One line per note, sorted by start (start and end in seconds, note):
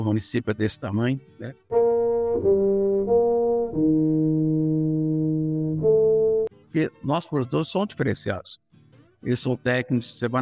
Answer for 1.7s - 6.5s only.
1.71 2.39 A#3
2.43 3.06 G3
3.06 3.73 A#3
3.73 5.77 D#3
5.81 6.47 A3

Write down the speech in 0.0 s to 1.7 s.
município é desse tamanho, né?